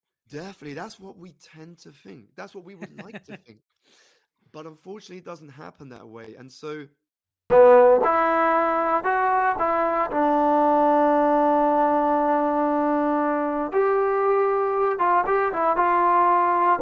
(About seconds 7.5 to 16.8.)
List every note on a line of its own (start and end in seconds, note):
7.50 8.00 B3
8.04 9.04 E4
9.04 9.55 F#4
9.58 10.10 E4
10.11 13.72 D4
13.72 14.98 G4
14.98 15.24 F4
15.26 15.52 G4
15.52 15.76 E4
15.76 16.79 F4